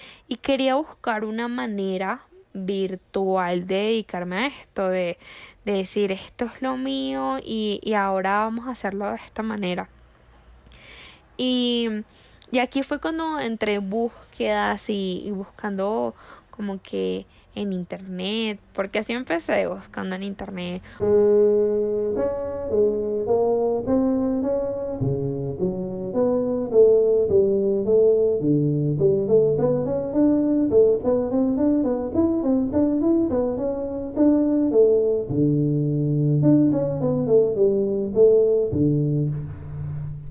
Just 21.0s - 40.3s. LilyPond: \new Staff \with { instrumentName = "tuba" } { \time 4/4 \tempo 4 = 105 gis2 cis'4 gis4 | ais4 c'4 cis'4 cis4 | fis4 b4 a4 g4 | a4 d4 g8 a8 b8 cis'8 |
d'4 a8 b8 c'8 d'8 b8 e'8 | c'8 d'8 e'8 b8 cis'4 d'4 | a4 d2 d'8 cis'8 | b8 a8 g4 a4 d4 | }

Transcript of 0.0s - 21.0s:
y quería buscar una manera virtual de dedicarme a esto, de, de decir esto es lo mío y, y ahora vamos a hacerlo de esta manera. Y, y aquí fue cuando entre búsquedas y, buscando como que en internet, porque así empecé buscando en internet,